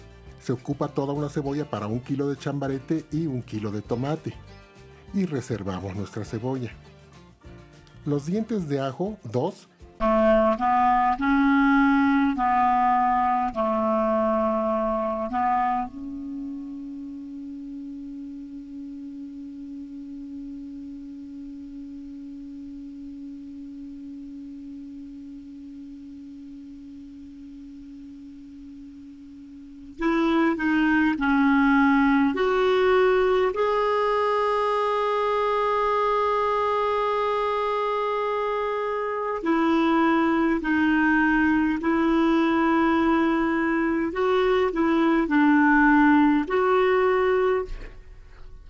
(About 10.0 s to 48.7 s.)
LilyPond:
\new Staff \with { instrumentName = "clarinet" } { \time 4/4 \tempo 4 = 51 a8 b8 cis'4 b4 a4~ | a8 b8 cis'2.~ | cis'1~ | cis'1~ |
cis'4 e'8 dis'8 cis'4 fis'4 | gis'1~ | gis'4 e'4 dis'4 e'4~ | e'4 fis'8 e'8 d'4 fis'4 | }